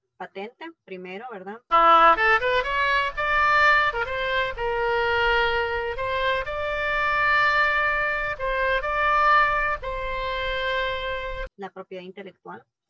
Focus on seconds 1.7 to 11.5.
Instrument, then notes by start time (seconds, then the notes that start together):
oboe
1.70 E4
2.16 A4
2.40 B4
2.63 C#5
3.16 D5
3.93 A#4
4.05 C5
4.56 A#4
5.97 C5
6.45 D5
8.39 C5
8.82 D5
9.82 C5